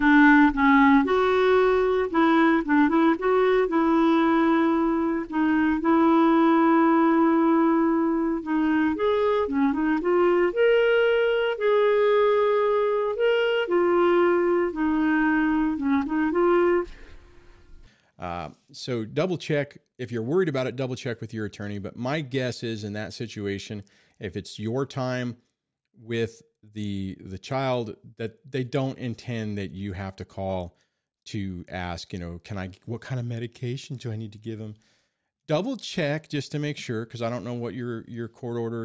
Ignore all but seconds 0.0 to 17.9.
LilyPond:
\new Staff \with { instrumentName = "clarinet" } { \time 4/4 \tempo 4 = 114 d'4 cis'4 fis'2 | e'4 d'8 e'8 fis'4 e'4~ | e'2 dis'4 e'4~ | e'1 |
dis'4 gis'4 cis'8 dis'8 f'4 | ais'2 gis'2~ | gis'4 ais'4 f'2 | dis'2 cis'8 dis'8 f'4 | }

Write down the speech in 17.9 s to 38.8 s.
Uh, so double check if you're worried about it, double check with your attorney. But my guess is in that situation, if it's your time with the the child, that they don't intend that you have to call to ask, you know, can I what kind of medication do I need to give him? double check just to make sure because I don't know what your your court order